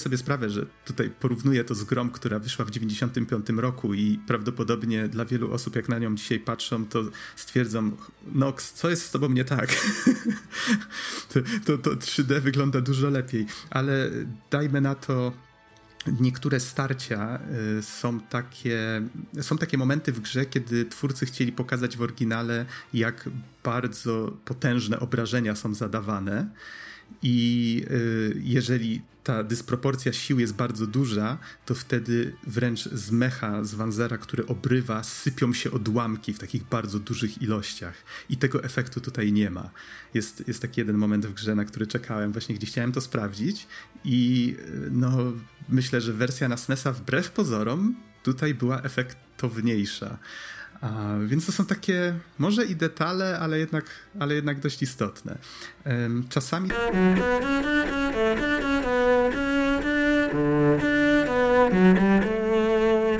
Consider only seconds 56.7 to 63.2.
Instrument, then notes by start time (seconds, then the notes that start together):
cello
56.70 A#3
56.92 F#3
57.19 B3
57.42 C#4
57.63 D4
57.89 C#4
58.13 A3
58.39 D4
58.62 C#4
58.83 B3
59.33 C#4
59.82 D4
60.32 D3
60.80 D4
61.27 B3
61.71 F#3
61.98 G3
62.23 A3